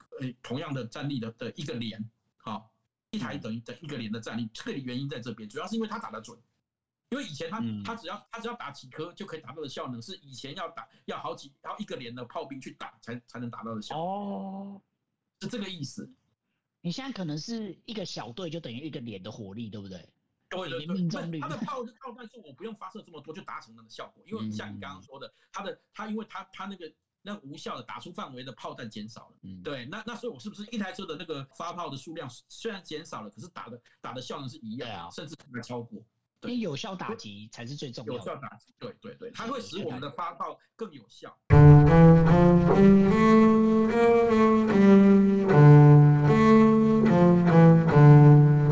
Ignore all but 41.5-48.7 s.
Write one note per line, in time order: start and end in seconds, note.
41.51 41.88 D3
41.88 42.28 E3
42.29 42.69 F3
42.74 43.10 G3
43.10 43.90 A3
43.90 44.29 A#3
44.29 44.69 A3
44.71 45.51 G3
45.52 46.27 D3
46.27 47.07 A3
47.09 47.49 F3
47.50 47.90 E3
47.91 48.71 D3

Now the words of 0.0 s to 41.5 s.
呃同样的战力的的一个连，好。一台等于等一个连的战力，这个原因在这边，主要是因为他打得准。因为以前他他只要他只要打几颗就可以达到的效能，是以前要打要好几要一个连的炮兵去打才才能达到的效能。哦，是这个意思。你现在可能是一个小队就等于一个连的火力，对不对？对对对。他的炮炮弹是我不用发射这么多就达成那个效果，因为像你刚刚说的，他的他因为他他那个。那无效的打出范围的炮弹减少了，嗯，对，那那所以我是不是一台车的那个发炮的数量虽然减少了，可是打的打的效能是一样，啊，甚至还超过。因为有效打击才是最重要的。有效打击，对对对，它会使我们的发炮更有效。